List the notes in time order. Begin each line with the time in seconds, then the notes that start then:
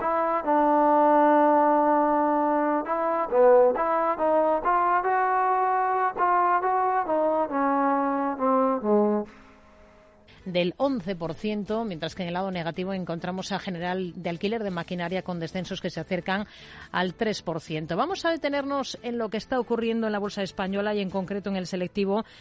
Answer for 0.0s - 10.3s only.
0.00 E4
0.44 D4
2.85 E4
3.30 B3
3.76 E4
4.18 D#4
4.64 F4
5.04 F#4
6.18 F4
6.62 F#4
7.05 D#4
7.49 C#4
8.37 C4
8.81 G#3